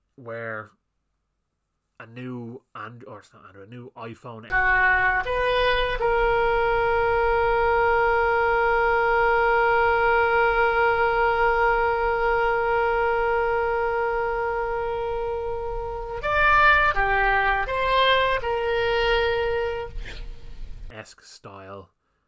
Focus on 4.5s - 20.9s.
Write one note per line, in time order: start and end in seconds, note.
4.50 5.23 F#4
5.25 5.98 B4
5.99 16.22 A#4
16.22 16.94 D5
16.94 17.66 G4
17.66 18.40 C5
18.42 19.88 A#4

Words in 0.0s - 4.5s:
where a new and or it's not Android, a new iPhone